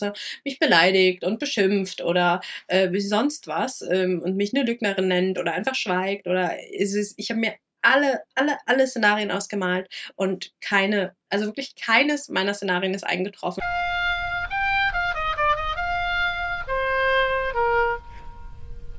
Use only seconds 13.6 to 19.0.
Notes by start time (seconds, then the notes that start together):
13.60 F5
14.50 G5
14.92 F5
15.14 D#5
15.36 D5
15.55 D#5
15.76 F5
16.67 C5
17.53 A#4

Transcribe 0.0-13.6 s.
er mich beleidigt und beschimpft oder äh, wie sonst was ähm, und mich eine Lügnerin nennt oder einfach schweigt oder ist es, ich habe mir alle, alle, alle Szenarien ausgemalt und keine, also wirklich keines meiner Szenarien ist eingetroffen.